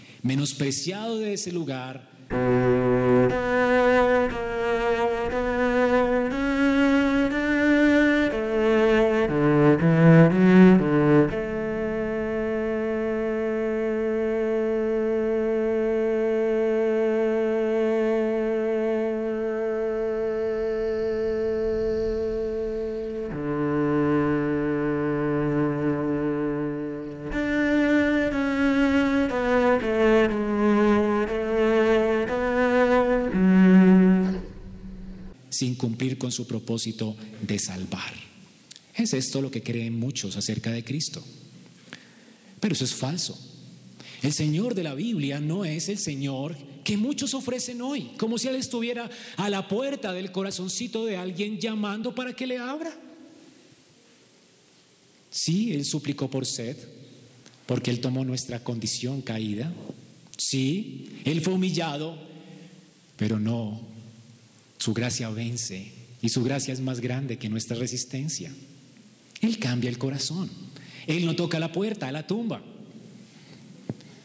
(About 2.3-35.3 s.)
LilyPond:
\new Staff \with { instrumentName = "cello" } { \time 4/4 \tempo 4 = 60 b,4 b4 ais4 b4 | cis'4 d'4 a4 d8 e8 | fis8 d8 a2.~ | a1~ |
a1~ | a4 d2.~ | d4 d'4 cis'4 b8 a8 | gis4 a4 b4 fis4 | }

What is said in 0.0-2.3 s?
menospreciado de ese lugar,